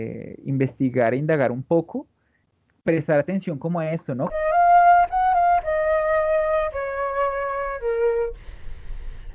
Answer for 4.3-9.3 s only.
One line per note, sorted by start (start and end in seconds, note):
4.30 4.51 D#5
4.51 5.05 F5
5.10 5.33 F#5
5.33 5.60 F5
5.63 6.71 D#5
6.72 7.79 C#5
7.79 8.33 A#4